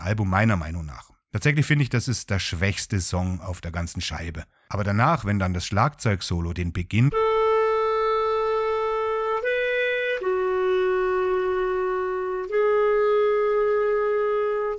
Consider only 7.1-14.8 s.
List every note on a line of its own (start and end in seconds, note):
7.12 9.43 A4
9.43 10.19 B4
10.20 12.49 F#4
12.49 14.79 G#4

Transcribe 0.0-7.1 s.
Album meiner Meinung nach. Tatsächlich finde ich, das ist der schwächste Song auf der ganzen Scheibe. Aber danach, wenn dann das Schlagzeugsolo den Beginn